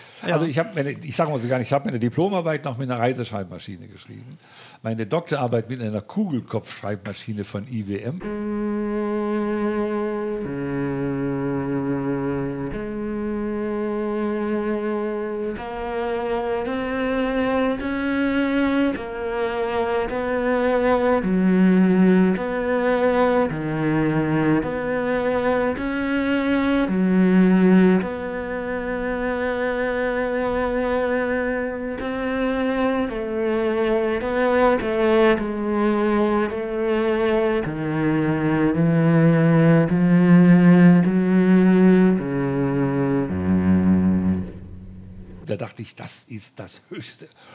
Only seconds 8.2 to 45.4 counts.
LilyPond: \new Staff \with { instrumentName = "cello" } { \time 4/4 \tempo 4 = 53 gis2 cis2 | gis2~ gis8 ais4 c'8~ | c'8 cis'4 ais4 b4 fis8~ | fis8 b4 dis4 b4 cis'8~ |
cis'8 fis4 b2~ b8~ | b4 c'4 a4 b8 a8 | gis4 a4 dis4 e4 | f4 fis4 cis4 fis,4 | }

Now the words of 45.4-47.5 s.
Da dachte ich, das ist das Höchste.